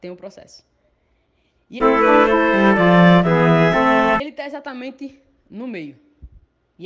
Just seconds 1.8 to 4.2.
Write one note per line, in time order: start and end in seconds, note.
1.80 2.52 A3
1.80 2.00 C4
1.80 2.28 E4
1.80 2.02 A4
2.02 2.28 D4
2.02 2.25 B4
2.25 2.76 E4
2.25 3.24 A4
2.25 2.73 C5
2.52 2.76 G3
2.75 3.24 F3
2.75 3.24 F4
2.75 3.23 D5
3.23 3.72 E3
3.23 3.71 B3
3.23 3.73 G#4
3.23 4.19 E5
3.71 4.20 A3
3.71 4.19 C4
3.71 4.20 A4